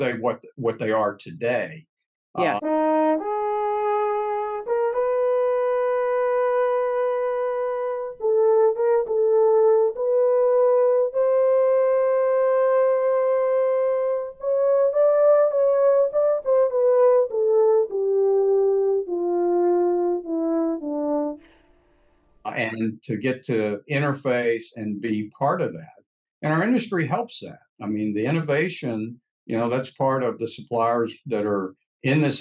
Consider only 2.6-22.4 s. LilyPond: \new Staff \with { instrumentName = "horn" } { \time 4/4 \tempo 4 = 102 dis'4 gis'2~ gis'8 ais'8 | b'1~ | b'4. a'4 ais'8 a'4~ | a'8 b'2 c''4.~ |
c''1 | cis''4 d''4 cis''4 d''8 c''8 | b'4 a'4 g'2 | f'2 e'4 d'4 | }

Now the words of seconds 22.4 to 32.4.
uh, and to get to interface and be part of that, and our industry helps that. I mean the innovation, you know, that's part of the suppliers that are in this